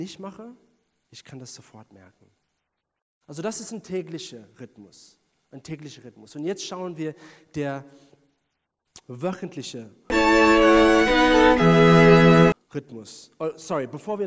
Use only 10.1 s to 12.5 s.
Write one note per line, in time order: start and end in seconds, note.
10.10 11.07 A3
10.10 11.07 E4
10.10 11.06 C#5
10.10 10.59 A5
10.61 11.56 F#5
11.06 11.57 B3
11.06 11.54 D#4
11.06 11.30 B4
11.32 11.56 A4
11.54 12.52 E3
11.54 12.51 B3
11.54 12.52 G#4
11.54 12.52 E5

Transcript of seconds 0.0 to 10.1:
nicht mache, ich kann das sofort merken. Also das ist ein täglicher Rhythmus, ein täglicher Rhythmus. Und jetzt schauen wir der wöchentliche